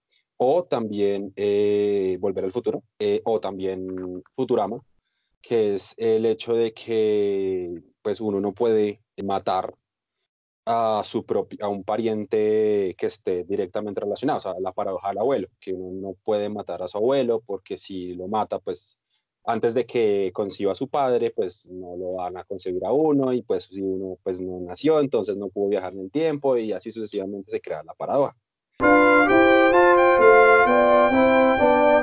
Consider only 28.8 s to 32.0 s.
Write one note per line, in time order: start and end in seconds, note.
28.80 29.28 D4
28.80 29.25 F4
28.80 29.27 B4
28.80 29.28 F5
29.25 29.71 E4
29.25 29.71 G4
29.25 30.66 C5
29.25 29.73 G5
29.71 30.17 F4
29.71 31.12 F4
29.71 29.96 A5
29.97 30.20 G5
30.18 30.65 A3
30.18 30.66 F5
30.65 31.09 B3
30.65 31.13 D5
30.65 32.02 G5
31.09 31.56 C4
31.09 31.58 E4
31.09 31.58 C5
31.58 32.02 B3
31.58 32.02 D4
31.58 32.02 D5